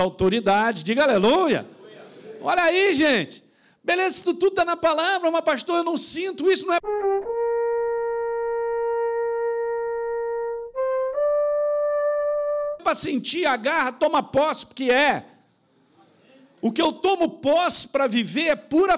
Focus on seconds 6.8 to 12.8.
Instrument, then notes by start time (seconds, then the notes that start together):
horn
6.83 G#4
7.01 G4
7.25 A#4
10.74 C5
11.13 D5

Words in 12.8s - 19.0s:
para sentir, agarra, toma posse, porque é. O que eu tomo posse para viver é pura